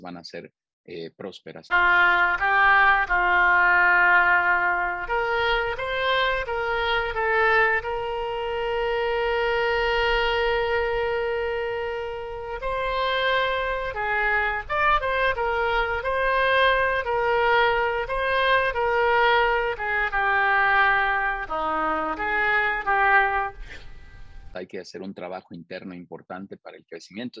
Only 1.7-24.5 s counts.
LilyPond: \new Staff \with { instrumentName = "oboe" } { \time 4/4 \tempo 4 = 88 f'4 g'4 f'2~ | f'4 ais'4 c''4 ais'4 | a'4 ais'2.~ | ais'1 |
c''2 gis'4 d''8 c''8 | ais'4 c''4. ais'4. | c''4 ais'4. gis'8 g'4~ | g'4 dis'4 gis'4 g'4 | }